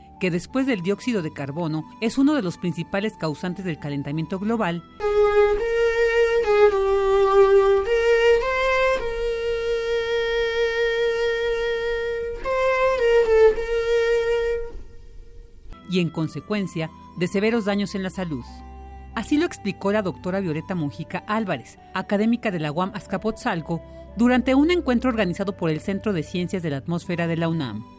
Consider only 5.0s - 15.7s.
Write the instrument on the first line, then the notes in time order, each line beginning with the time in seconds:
viola
5.00 G#4
5.59 A#4
6.44 G#4
6.71 G4
7.86 A#4
8.42 C5
8.99 A#4
12.44 C5
12.99 A#4
13.26 A4
13.56 A#4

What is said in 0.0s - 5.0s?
que después del dióxido de carbono es uno de los principales causantes del calentamiento global